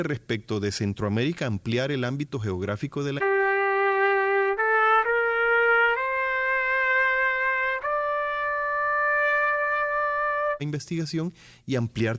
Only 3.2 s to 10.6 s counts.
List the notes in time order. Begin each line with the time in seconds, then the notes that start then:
3.20 G4
4.57 A4
5.04 A#4
5.96 C5
7.82 D5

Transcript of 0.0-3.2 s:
respecto de Centroamérica, ampliar el ámbito geográfico de la